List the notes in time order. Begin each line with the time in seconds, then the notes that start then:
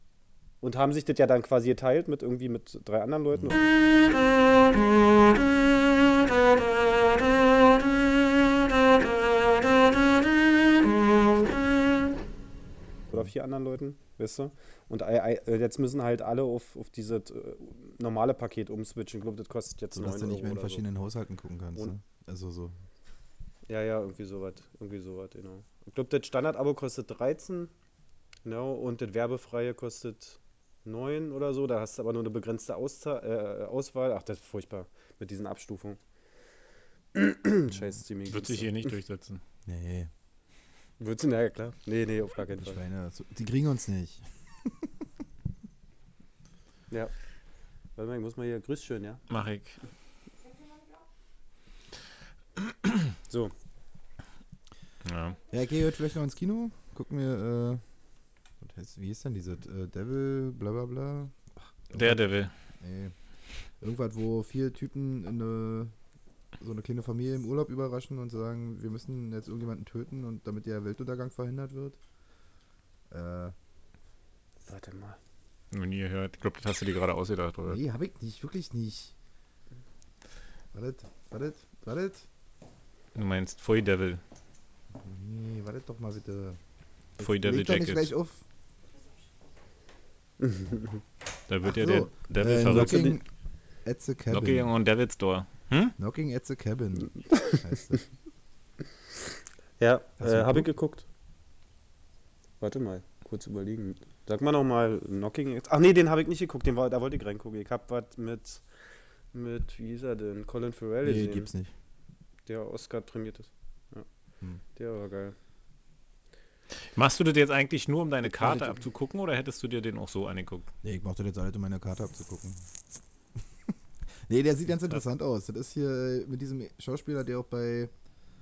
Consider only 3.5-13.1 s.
3.50 D#4
4.12 C4
4.74 G#3
5.36 C#4
6.28 B3
6.58 A#3
7.19 C4
7.80 C#4
8.70 C4
9.03 A#3
9.63 C4
9.93 C#4
10.23 D#4
10.83 G#3
11.51 C#4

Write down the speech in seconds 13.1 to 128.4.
oder vier anderen Leuten, weißt du? Und äh, jetzt müssen halt alle auf, auf dieses äh, normale Paket umswitchen. Ich glaube, das kostet jetzt so, 9 dass du Euro nicht mehr in oder so. verschiedenen Haushalten gucken kannst. Und- Ne? Also so. Ja, ja, irgendwie sowas. Irgendwie sowas, genau. Ich glaube, das Standard-Abo kostet 13. Genau, und das werbefreie kostet 9 oder so. Da hast du aber nur eine begrenzte Ausza äh, Auswahl. Ach, das ist furchtbar mit diesen Abstufungen. Scheiß Streaming. wird sich hier nicht durchsetzen. Nee, Wird sie? Ja, klar. Nee, nee, auf gar keinen die Fall. Schweine, so, die kriegen uns nicht. Ja. Warte mal, ich muss mal hier grüß schön, ja? Mach ich. So. Ja. Ja, ich gehe heute vielleicht noch ins Kino. Gucken wir, äh, was heißt, wie ist denn diese äh, Devil, bla bla bla. Daredevil. Nee. Irgendwas, wo vier Typen in eine, so eine kleine Familie im Urlaub überraschen und sagen, wir müssen jetzt irgendjemanden töten und damit der Weltuntergang verhindert wird. Äh, Warte mal. Noch nie gehört. Ich glaube, das hast du dir gerade ausgedacht, oder? nee, hab ich nicht, wirklich nicht. Wartet, wartet, wartet. Du meinst Foy Devil. Nee, wartet doch mal bitte. Foy Devil Leg doch nicht Jacket. gleich auf. Da wird Ach ja so, der Devil Äh, verrückt. Knocking at the Cabin. Knocking on Devil's Door. Hm? Knocking at the Cabin. heißt das. Ja, äh, habe ich geguckt? Warte mal, kurz überlegen. Sag mal nochmal, Knocking. Ach nee, den habe ich nicht geguckt, den war, da wollte ich reingucken. Ich habe was mit, mit, wie hieß er denn? Colin Farrell Nee, gesehen, gibt's nicht. der Oscar prämiert ist. Ja. Hm. Der war geil. Machst du das jetzt eigentlich nur, um deine Karte abzugucken oder hättest du dir den auch so angeguckt? Nee, ich mach das jetzt alle, um meine Karte abzugucken. nee, der sieht ganz interessant aus. Das ist hier äh, mit diesem Schauspieler, der auch bei,